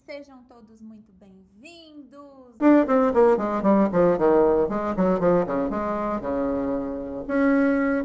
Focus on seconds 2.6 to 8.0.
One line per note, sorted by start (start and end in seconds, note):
2.60 2.86 D4
2.87 3.12 C4
3.13 3.37 A#3
3.37 3.62 G#3
3.62 3.88 G3
3.92 4.18 F3
4.18 4.69 D#3
4.69 4.94 G#3
4.96 5.19 F#3
5.19 5.45 F3
5.46 5.70 C#3
5.70 6.21 G#3
6.21 7.24 C#3
7.27 8.04 C#4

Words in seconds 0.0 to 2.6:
Sejam todos muito bem-vindos!